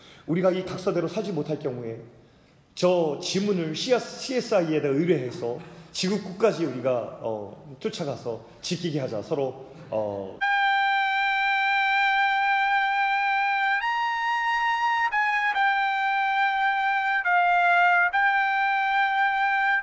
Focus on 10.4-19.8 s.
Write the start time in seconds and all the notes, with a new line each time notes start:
10.40 G5
13.81 A#5
15.11 G#5
15.54 G5
17.24 F5
18.12 G5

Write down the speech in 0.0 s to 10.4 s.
우리가 이 각서대로 사지 못할 경우에 저 지문을 CSI에다 의뢰해서 지구국까지 우리가 어, 쫓아가서 지키게 하자 서로 어,